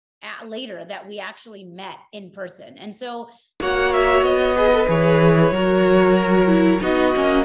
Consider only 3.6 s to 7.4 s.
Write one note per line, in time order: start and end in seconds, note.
3.60 4.21 A#3
3.60 4.56 F#4
3.60 4.57 C#5
3.60 3.92 F#5
3.92 4.23 E5
4.21 4.86 B3
4.21 4.88 D#5
4.56 4.72 G#4
4.56 5.53 B4
4.73 4.86 A4
4.86 5.51 E3
4.86 5.50 G#4
4.86 6.82 C#5
5.51 6.80 F#3
5.51 6.46 F#4
5.51 6.82 A#4
6.46 6.79 E4
6.81 7.14 B3
6.81 7.13 D#4
6.81 7.45 F#4
6.81 7.45 D#5
7.14 7.45 A#3
7.14 7.45 C#4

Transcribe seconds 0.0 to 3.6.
at, later that we actually met in person. And so